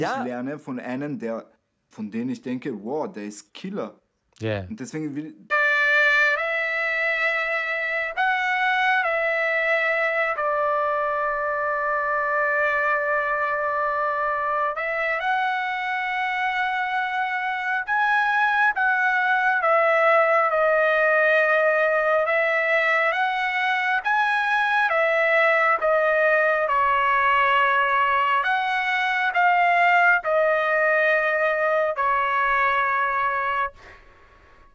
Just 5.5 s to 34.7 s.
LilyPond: \new Staff \with { instrumentName = "trumpet" } { \time 4/4 \tempo 4 = 68 d''4 e''2 fis''4 | e''4. d''2~ d''8~ | d''2~ d''8 e''8 fis''4~ | fis''2 gis''4 fis''4 |
e''4 dis''2 e''4 | fis''4 gis''4 e''4 dis''4 | cis''2 fis''4 f''4 | dis''2 cis''2 | }